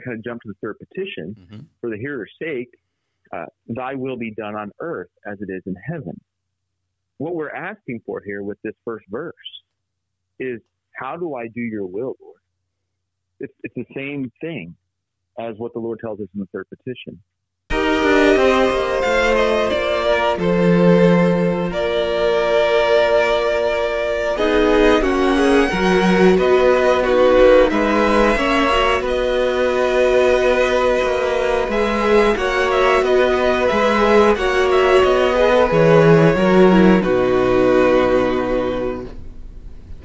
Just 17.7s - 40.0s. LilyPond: <<
  \new Staff \with { instrumentName = "violin" } { \time 4/4 \tempo 4 = 90 dis''2 f''8 dis''8 d''4 | c''2 d''2~ | d''2 dis''4 fis''4~ | fis''4 dis''4 b'4 e''4~ |
e''4 dis''2.~ | dis''4 e''4 fis''8 e''8 dis''4 | e''4 fis''8 e''8 dis''4 cis''4~ | cis''4 b'2. | }
  \new Staff \with { instrumentName = "violin" } { \time 4/4 ais'4 c''2~ c''8 ais'8 | a'2 ais'2~ | ais'2 gis'4 fis'8 gis'8 | ais'4 b'4 fis'4 b'4 |
cis''4 b'2.~ | b'2 cis''4 b'4~ | b'4 cis''4. b'4. | ais'4 fis'2. | }
  \new Staff \with { instrumentName = "viola" } { \time 4/4 g'2 f'2~ | f'1~ | f'2 dis'4 cis'4 | fis'2 dis'2 |
cis'8 fis'2.~ fis'8~ | fis'4 gis'4 fis'2 | gis'4 fis'4. gis'16 a'16 gis'4 | fis'8 e'8 dis'2. | }
  \new Staff \with { instrumentName = "cello" } { \time 4/4 dis'8 d'8 c'8 ais8 a4 ais4 | f2 ais2~ | ais2 b4 ais4 | fis4 b4. ais8 gis4 |
ais4 b2. | ais4 gis4 ais4 b4 | gis4 ais4 b4 e4 | fis4 b,2. | }
>>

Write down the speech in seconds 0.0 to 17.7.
to kind of jump to the third petition mm-hmm. for the hearer's sake, uh, thy will be done on earth as it is in heaven. What we're asking for here with this first verse is how do I do your will, Lord? It's, it's the same thing as what the Lord tells us in the third petition.